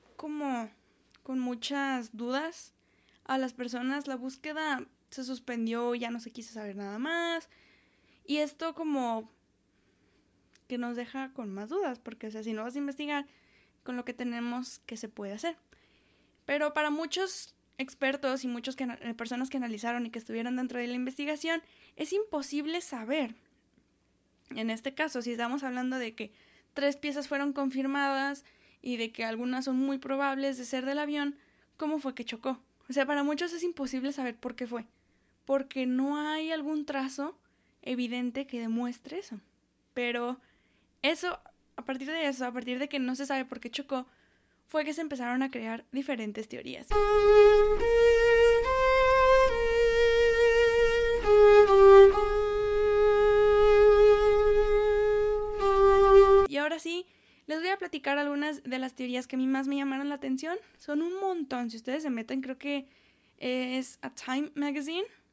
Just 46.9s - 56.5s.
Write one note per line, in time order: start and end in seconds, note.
46.91 47.78 G#4
47.80 48.64 A#4
48.64 49.48 C5
49.48 51.22 A#4
51.23 51.67 G#4
51.67 52.11 G4
52.12 55.60 G#4
55.60 56.46 G4